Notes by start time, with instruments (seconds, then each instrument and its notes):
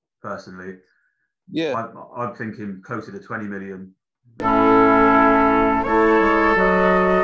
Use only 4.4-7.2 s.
4.40 bassoon A2, clarinet C#4, oboe E4, flute A4
5.83 bassoon A3, clarinet E4, oboe A4, flute C#5
6.19 bassoon G#3
6.55 bassoon F#3, clarinet F#4, flute D#5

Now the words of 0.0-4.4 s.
personally. Yeah. I, I'm thinking closer to 20 million.